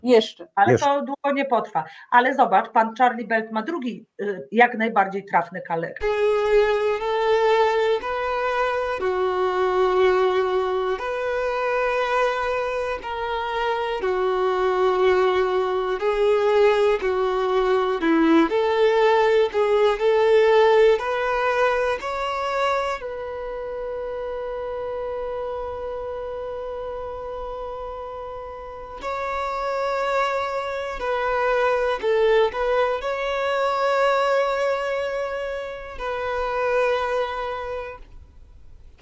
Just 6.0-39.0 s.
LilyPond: \new Staff \with { instrumentName = "violin" } { \time 4/4 \tempo 4 = 60 gis'4 a'4 b'4 fis'4~ | fis'4 b'2 ais'4 | fis'2 gis'4 fis'4 | e'8 a'4 gis'8 a'4 b'4 |
cis''4 b'2.~ | b'2. cis''4~ | cis''4 b'4 a'8 b'8 cis''4~ | cis''2 b'2 | }